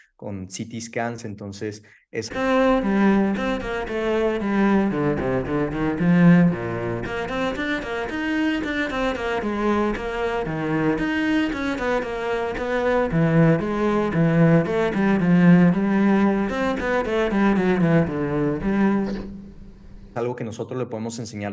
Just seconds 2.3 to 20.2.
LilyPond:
\new Staff \with { instrumentName = "cello" } { \time 4/4 \tempo 4 = 114 c'4 g4 c'8 ais8 a4 | g4 d8 c8 d8 dis8 f4 | ais,4 ais8 c'8 d'8 ais8 dis'4 | d'8 c'8 ais8 gis4 ais4 dis8~ |
dis8 dis'4 cis'8 b8 ais4 b8~ | b8 e4 gis4 e4 a8 | g8 f4 g4. c'8 b8 | a8 g8 fis8 e8 d4 g4 | }